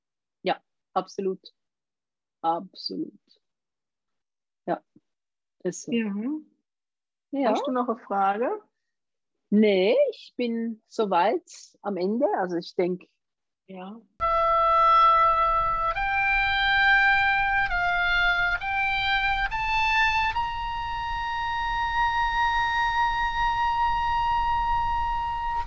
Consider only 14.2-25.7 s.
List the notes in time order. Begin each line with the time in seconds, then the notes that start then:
14.20 E5
15.95 G5
17.69 F5
18.60 G5
19.51 A5
20.34 A#5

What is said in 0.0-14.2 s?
Ja, absolut. Absolut. Ja, ist so. Ja. ja. Hast du noch eine Frage? Nee, ich bin soweit am Ende. Also ich denke, ja.